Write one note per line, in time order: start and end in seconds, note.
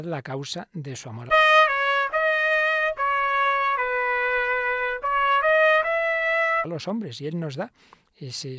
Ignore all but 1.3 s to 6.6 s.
1.30 1.67 D#5
1.67 2.08 C#5
2.12 2.94 D#5
2.97 3.77 C#5
3.77 5.00 B4
5.02 5.42 C#5
5.42 5.83 D#5
5.83 6.64 E5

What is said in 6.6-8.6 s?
a los hombres y Él nos da ese